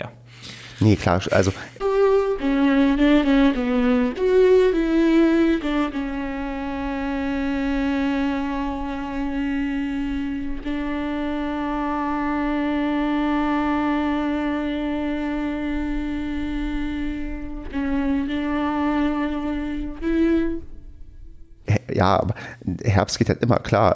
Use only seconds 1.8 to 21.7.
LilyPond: \new Staff \with { instrumentName = "viola" } { \time 4/4 \tempo 4 = 102 g'4 cis'4 d'8 cis'8 b4 | fis'4 e'4. d'8 cis'4~ | cis'1~ | cis'2. d'4~ |
d'1~ | d'1~ | d'2. cis'4 | d'2. e'4 | }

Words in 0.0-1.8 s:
Nee, klar, also